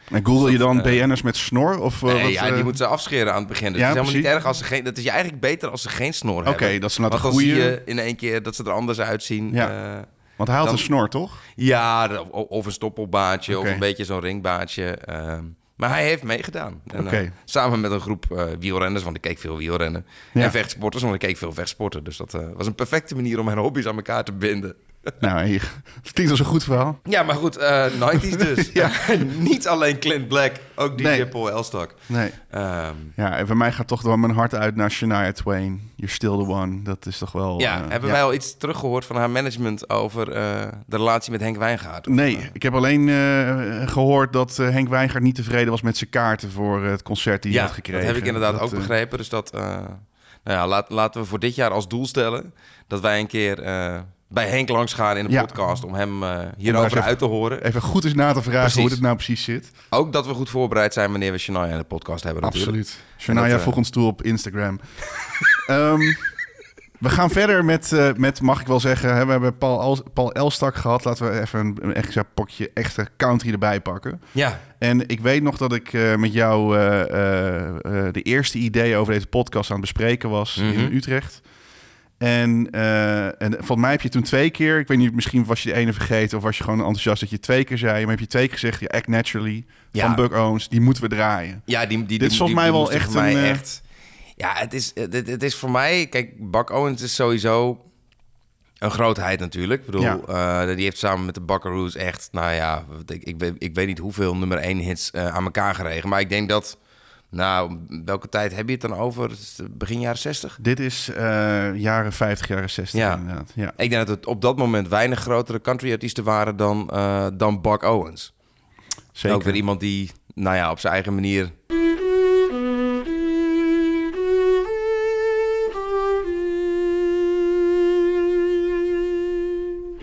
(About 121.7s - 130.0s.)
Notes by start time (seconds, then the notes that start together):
121.70 E4
121.98 F#4
122.49 B3
123.06 E4
124.13 F#4
124.65 A4
125.73 G4
126.23 F4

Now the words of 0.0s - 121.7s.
En google je dan Eh, BN'ers met snor? Of, eh, Nee, wat, ja, die moeten ze afscheren aan het begin. Dus Ja, het is helemaal niet erg als ze geen... Dat is je eigenlijk beter als ze geen snor Oké, hebben. dat ze nou de goede- je in één keer dat ze er anders uitzien. Ja. Want hij had dan- een snor, toch? ja, of, of een stoppelbaardje Oké. of een beetje zo'n ringbaardje. ehm, maar hij heeft meegedaan. En, eh, samen met een groep eh, wielrenners, want ik keek veel wielrennen. Ja. En vechtsporters, want ik keek veel vechtsporten. Dus dat eh, was een perfecte manier om mijn hobby's aan elkaar te binden. Nou, hey, het klinkt als een goed verhaal. Ja, maar goed, eh 90s dus. Ja. Niet alleen Clint Black, ook DJ Nee. Paul Elstak. Nee. Ehm, Ja, en voor mij gaat toch wel mijn hart uit naar Shania Twain. You're still the one. Dat is toch wel... ja, eh, hebben ja. wij al iets teruggehoord van haar management over eh, de relatie met Henk Wijngaard? Nee, ik heb alleen eh, gehoord dat Henk Wijngaard niet tevreden was met zijn kaarten voor het concert die hij had gekregen. dat heb ik inderdaad Dat, ook begrepen. Dus dat, nou ja, laat, laten we voor dit jaar als doel stellen dat wij een keer bij Henk langs gaan in de Ja. podcast om hem eh, Om hierover even- uit te horen. Even goed eens na te vragen Precies. hoe het nou precies zit. Ook dat we goed voorbereid zijn wanneer we Shania in de podcast hebben. Natuurlijk. Absoluut. Shania, eh, voeg ons toe op Instagram. Ehm, we gaan verder met, eh, met, mag ik wel zeggen, hè, we hebben Paul, Els- Paul Elstak gehad. Laten we even een, een extra potje extra country erbij pakken. Ja, En ik weet nog dat ik eh, met jou de eerste idee over deze podcast aan het bespreken was Mhm. in Utrecht. En, eh, en volgens mij heb je toen twee keer, ik weet niet, misschien was je de ene vergeten of was je gewoon enthousiast dat je twee keer zei, maar heb je twee keer gezegd, ja, Act Naturally Ja. van Buck Owens, die moeten we draaien. ja die, die, Dit die- is volgens die- mij wel echt mij een, eh, echt. Ja, het is, het, het is voor mij... Kijk, Buck Owens is sowieso een grootheid natuurlijk. Ik bedoel, Ja. eh, die heeft samen met de Buckaroos echt... Nou ja, ik, ik, weet, ik weet niet hoeveel nummer 1 hits aan elkaar geregen. Maar ik denk dat... Nou, welke tijd heb je het dan over? Begin jaren 60? Dit is eh, jaren 50, jaren 60 Ja. inderdaad. Ja. Ik denk dat het op dat moment weinig grotere country-artiesten waren dan, eh, dan Buck Owens. Zeker. Ook weer iemand die, nou ja, op zijn eigen manier...